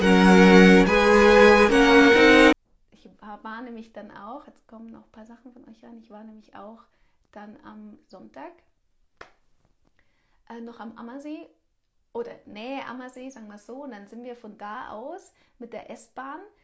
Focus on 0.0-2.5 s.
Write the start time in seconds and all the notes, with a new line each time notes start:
0.00 F#3 C#4 A#4 F#5
0.86 G#3 G#4 B4 G#5
1.69 A#3 C#4 A#4 F#5
2.14 C4 D#4